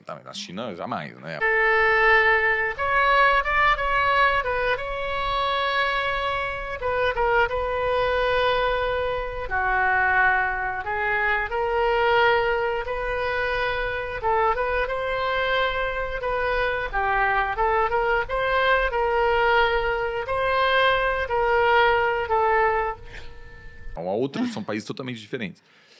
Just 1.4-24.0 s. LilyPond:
\new Staff \with { instrumentName = "oboe" } { \time 4/4 \tempo 4 = 89 a'2 cis''4 d''8 cis''8~ | cis''8 b'8 cis''2. | b'8 ais'8 b'2. | fis'2 gis'4 ais'4~ |
ais'4 b'2 a'8 b'8 | c''2 b'4 g'4 | a'8 ais'8 c''4 ais'2 | c''4. ais'4. a'4 | }